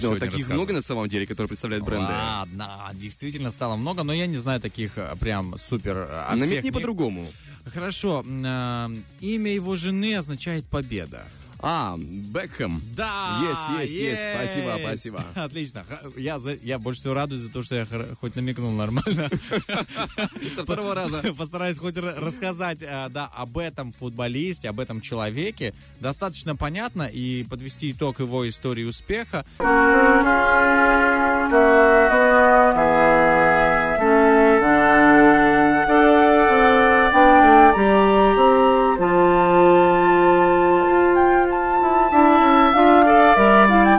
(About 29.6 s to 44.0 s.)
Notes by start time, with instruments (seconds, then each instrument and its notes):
29.60 bassoon A#3, clarinet C#4, oboe F#4, flute A#4
29.91 bassoon C4
30.21 bassoon C#4, oboe F4, flute G#4
31.49 bassoon A#3, oboe F#4, flute E5
32.09 bassoon B3, clarinet B3, flute D#5
32.73 bassoon E3, oboe G#4, flute E5
33.97 bassoon A3, clarinet C#4, oboe A4
34.59 bassoon D3, clarinet D4, flute F#5
35.86 bassoon D4, clarinet A4, oboe D5
36.48 bassoon C4
37.11 bassoon B3, clarinet D4, flute G5
37.41 bassoon A3
37.72 bassoon G3, clarinet G4, flute A#5
38.36 bassoon C4, oboe C5
38.98 bassoon F3, clarinet F4, flute A5
40.86 bassoon F4
41.15 flute G5
41.50 flute A5
41.81 bassoon E4
42.11 bassoon D4, clarinet E4, oboe E5
42.40 bassoon C#4
42.72 bassoon D4, clarinet F4, flute F5
43.05 clarinet A4, oboe D5
43.35 bassoon G3, clarinet A#4, flute E5
43.68 clarinet E4, flute F5
43.84 flute G5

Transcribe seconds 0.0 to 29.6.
сегодня таких много на самом деле, которые представляют бренды. Ладно, действительно стало много, но я не знаю таких э, прям супер... Намекни них. по-другому. Хорошо, э, имя его жены означает победа. А, Бекхэм. Да! Есть, есть, есть. Спасибо, спасибо. Отлично. Я, я больше всего радуюсь за то, что я хоть намекнул нормально. Со второго раза. Постараюсь хоть ра- рассказать э, да, об этом футболисте, об этом человеке достаточно понятно и подвести итог его истории успеха,